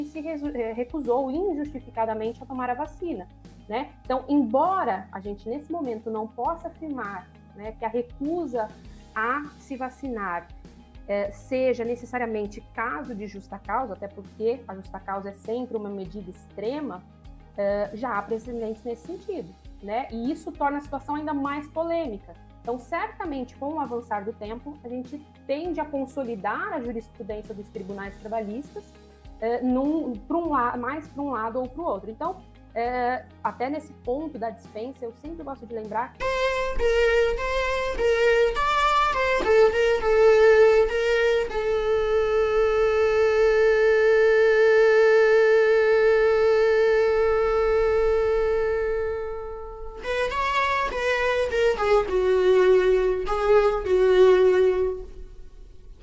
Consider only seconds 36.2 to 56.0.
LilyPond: \new Staff \with { instrumentName = "viola" } { \time 4/4 \tempo 4 = 102 c''4 ais'4 c''4 ais'4 | d''4 c''8 a'8 ais'8 a'4. | ais'4 a'2.~ | a'1~ |
a'1~ | a'2.~ a'8 b'8 | cis''4 b'4 ais'8 gis'8 fis'4~ | fis'4 gis'4 fis'2 | }